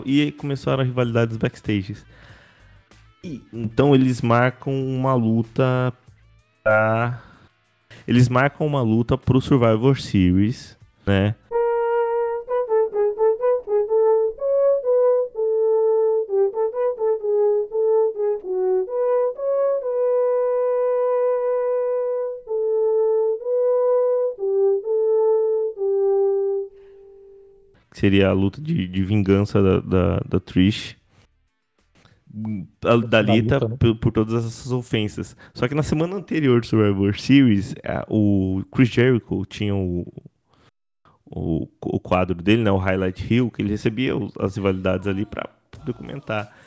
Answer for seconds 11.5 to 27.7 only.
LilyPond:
\new Staff \with { instrumentName = "horn" } { \time 4/4 \tempo 4 = 126 ais'2 b'8 a'8 gis'8 a'8 | b'8 gis'8 a'4 cis''4 b'4 | a'2 g'8 a'8 b'8 a'8 | gis'4 a'4 gis'8 fis'4 b'8~ |
b'8 cis''4 b'2~ b'8~ | b'2. a'4~ | a'4 b'2 g'4 | a'2 g'2 | }